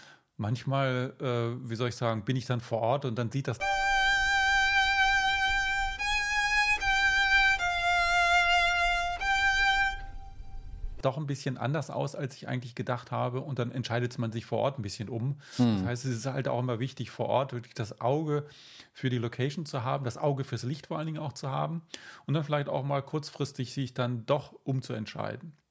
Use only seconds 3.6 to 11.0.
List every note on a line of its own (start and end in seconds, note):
3.60 5.98 G5
5.98 6.78 G#5
6.80 7.58 G5
7.58 9.18 F5
9.20 10.00 G5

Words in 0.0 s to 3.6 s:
manchmal, äh, wie soll ich sagen, bin ich dann vor Ort und dann sieht das